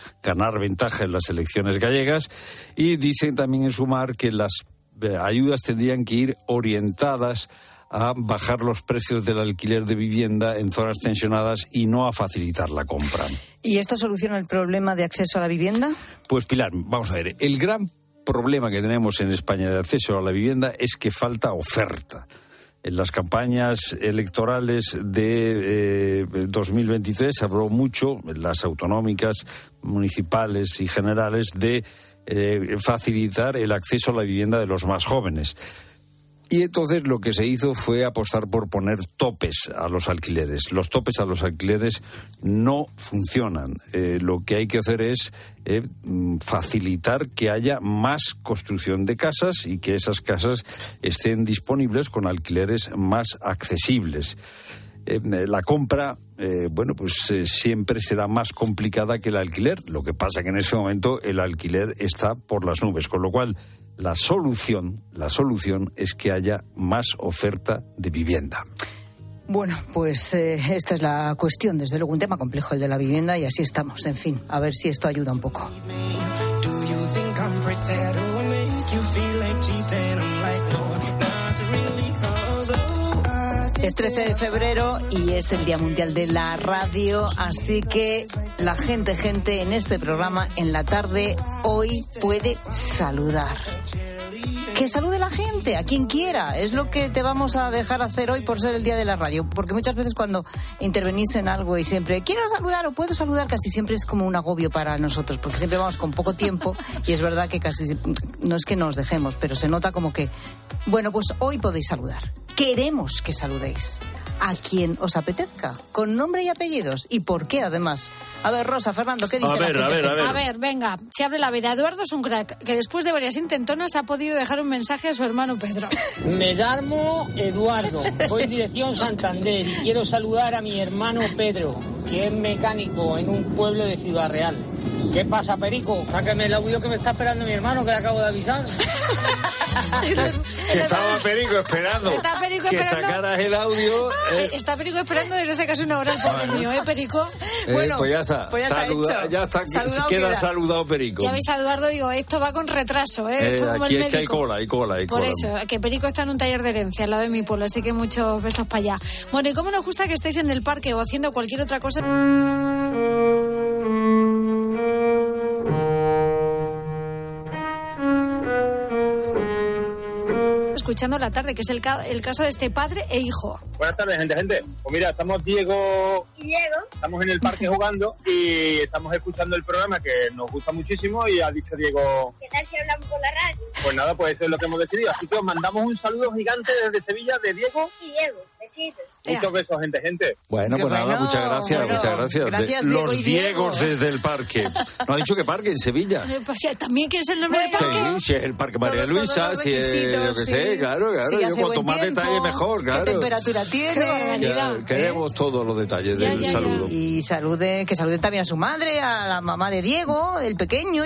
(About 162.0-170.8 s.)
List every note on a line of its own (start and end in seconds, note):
162.00 162.91 C#4
162.91 163.83 A#3
163.83 164.75 A3
164.75 165.67 A#3
165.68 167.52 D#3
167.52 167.97 D#4
167.97 168.43 C#4
168.44 168.89 B3
168.89 169.35 A#3
169.37 170.29 G#3
170.32 170.76 A#3